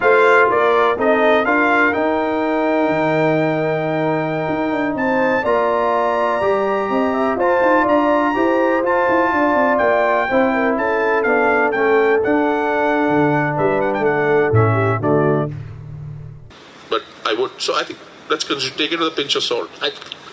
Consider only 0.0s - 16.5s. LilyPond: <<
  \new Staff \with { instrumentName = "trumpet" } { \time 4/4 \tempo 4 = 124 f''4 d''4 dis''4 f''4 | g''1~ | g''2~ g''16 a''4 ais''8.~ | ais''2.~ ais''16 a''8.~ |
a''16 ais''2 a''4.~ a''16~ | a''16 g''2 a''4 f''8.~ | f''16 g''4 fis''2~ fis''8. | e''8 fis''16 g''16 fis''4 e''4 d''4 | }
  \new Staff \with { instrumentName = "horn" } { \time 4/4 c''4 ais'4 a'4 ais'4~ | ais'1~ | ais'2~ ais'16 c''4 d''8.~ | d''2~ d''16 dis''8 e''8 c''8.~ |
c''16 d''4 c''2 d''8.~ | d''4~ d''16 c''8 ais'8 a'4.~ a'16~ | a'1 | b'4 a'4. g'8 fis'4 | }
  \new Staff \with { instrumentName = "trombone" } { \time 4/4 f'2 dis'4 f'4 | dis'1~ | dis'2.~ dis'16 f'8.~ | f'4~ f'16 g'2 f'8.~ |
f'4~ f'16 g'4 f'4.~ f'16~ | f'4~ f'16 e'2 d'8.~ | d'16 cis'4 d'2~ d'8.~ | d'2 cis'4 a4 | }
  \new Staff \with { instrumentName = "tuba" } { \time 4/4 a4 ais4 c'4 d'4 | dis'2 dis2~ | dis4~ dis16 dis'8 d'8 c'4 ais8.~ | ais4~ ais16 g4 c'4 f'8 dis'16~ |
dis'16 d'4 e'4 f'8 e'8 d'8 c'16~ | c'16 ais4 c'4 cis'4 b8.~ | b16 a4 d'4.~ d'16 d4 | g4 a4 a,4 d4 | }
>>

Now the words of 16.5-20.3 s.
But I would. So I think let's take it with a pinch of salt. I,